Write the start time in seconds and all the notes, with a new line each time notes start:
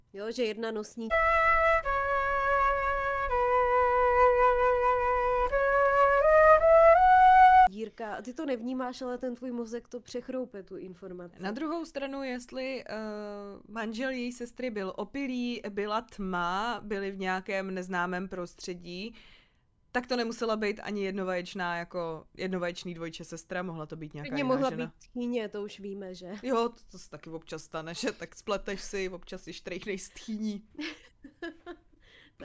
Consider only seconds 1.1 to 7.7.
1.10 E5
1.83 C#5
3.29 B4
5.50 C#5
6.21 D#5
6.59 E5
6.94 F#5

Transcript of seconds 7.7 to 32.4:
dírka. A ty to nevnímáš, ale ten tvůj mozek to přechroupe, tu informaci. Na druhou stranu, jestli uh, manžel její sestry byl opilý, byla tma, byli v nějakém neznámém prostředí, tak to nemusela být ani jednovaječná, jako jednovaječný dvojče sestra, mohla to být nějaká jiná mohla žena. být tchýně, to už víme, že? Jo, to, to se taky občas stane, že tak spleteš si, občas si štrejchnej z tchýní. to